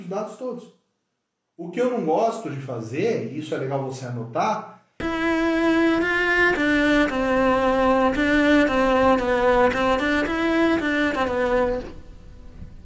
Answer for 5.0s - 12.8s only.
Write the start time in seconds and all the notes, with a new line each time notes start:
5.00 E4
6.01 F4
6.56 D4
7.09 C4
8.15 D4
8.67 C4
9.18 B3
9.73 C4
9.99 D4
10.26 E4
10.79 D4
11.15 C4
11.27 B3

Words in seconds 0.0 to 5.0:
os dados todos. O que eu não gosto de fazer, e isso é legal você anotar,